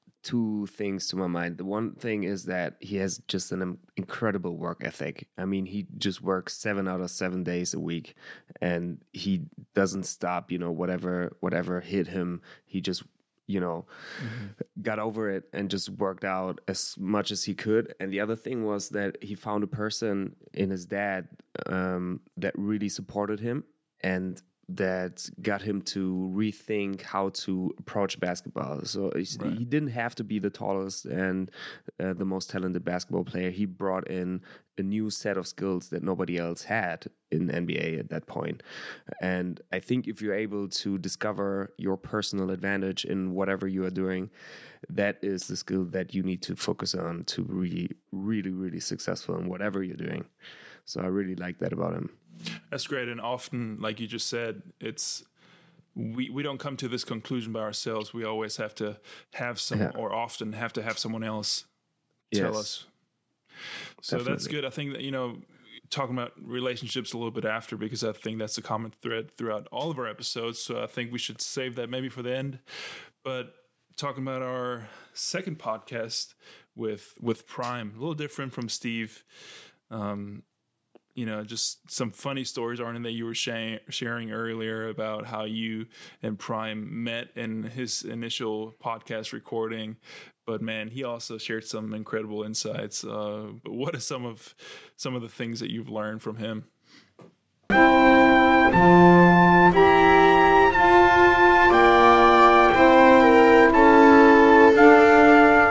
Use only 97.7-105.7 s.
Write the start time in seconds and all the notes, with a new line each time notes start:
97.70 C4 E4 C5 G5
98.72 F3 F4 A5
99.70 E4 G4 A#5
100.70 F4 A5
101.69 A#3 D5 G5
102.72 C4 E4 C5
103.21 A#4
103.73 C#4 A4 A5
104.73 D4 F5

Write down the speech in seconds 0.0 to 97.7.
two things to my mind. The one thing is that he has just an incredible work ethic. I mean, he just works seven out of seven days a week, and he doesn't stop. You know, whatever whatever hit him, he just you know mm-hmm. got over it and just worked out as much as he could. And the other thing was that he found a person in his dad um, that really supported him and that got him to rethink how to approach basketball. So right. he didn't have to be the tallest and uh, the most talented basketball player. He brought in a new set of skills that nobody else had in NBA at that point. And I think if you're able to discover your personal advantage in whatever you are doing, that is the skill that you need to focus on to be really, really successful in whatever you're doing. So I really like that about him. That's great. And often, like you just said, it's we, we don't come to this conclusion by ourselves. We always have to have some, yeah. or often have to have someone else tell yes. us. So Definitely. that's good. I think that, you know, talking about relationships a little bit after because I think that's a common thread throughout all of our episodes. So I think we should save that maybe for the end. But talking about our second podcast with with Prime, a little different from Steve. Um, you know, just some funny stories, Arne, that you were sharing, sharing earlier about how you and Prime met in his initial podcast recording. But man, he also shared some incredible insights. Uh, but what are some of some of the things that you've learned from him?